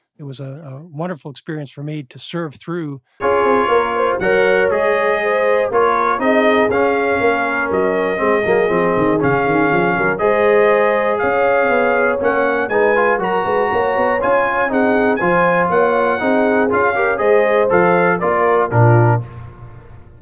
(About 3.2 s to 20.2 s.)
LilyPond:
<<
  \new Staff \with { instrumentName = "trumpet" } { \time 4/4 \tempo 4 = 120 cis''2 fis''4 dis''4~ | dis''4 cis''4 dis''4 f''4~ | f''4 dis''2. | f''2 dis''2 |
f''2 fis''4 gis''4 | ais''2 gis''4 fis''4 | gis''4 fis''2 f''4 | dis''4 f''4 d''4 ais'4 | }
  \new Staff \with { instrumentName = "horn" } { \time 4/4 gis'4 ais'8 c''8 cis''2 | c''4 ais'4 gis'2 | ais'2 gis'2~ | gis'4. ais'8 c''2 |
cis''2. b'4 | ais'8 b'8 cis''2 gis'4 | c''4 cis''4 gis'4. ais'8 | c''2 ais'4 f'4 | }
  \new Staff \with { instrumentName = "trombone" } { \time 4/4 f'2 ais'4 gis'4~ | gis'4 f'4 dis'4 cis'4~ | cis'2 c'8 ais8 c'4 | cis'2 gis'2~ |
gis'2 cis'4 dis'8 f'8 | fis'2 f'4 dis'4 | f'2 dis'4 f'8 g'8 | gis'4 a'4 f'4 d'4 | }
  \new Staff \with { instrumentName = "tuba" } { \time 4/4 cis'8 c'8 ais4 fis4 gis4~ | gis4 ais4 c'4 cis'4 | ais4 fis4 gis8 fis8 f8 dis8 | cis8 dis8 f8 fis8 gis2 |
cis'4 b4 ais4 gis4 | fis8 gis8 ais8 b8 cis'4 c'4 | f4 ais4 c'4 cis'4 | gis4 f4 ais4 ais,4 | }
>>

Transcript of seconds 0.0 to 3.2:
it was a, a wonderful experience for me to serve through